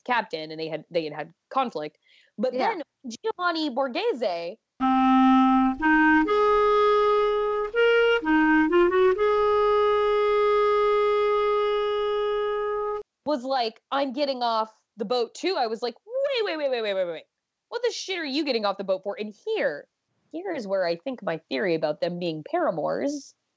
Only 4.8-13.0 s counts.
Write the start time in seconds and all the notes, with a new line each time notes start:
4.80 C4
5.79 D#4
6.24 G#4
7.73 A#4
8.22 D#4
8.69 F4
8.89 F#4
9.15 G#4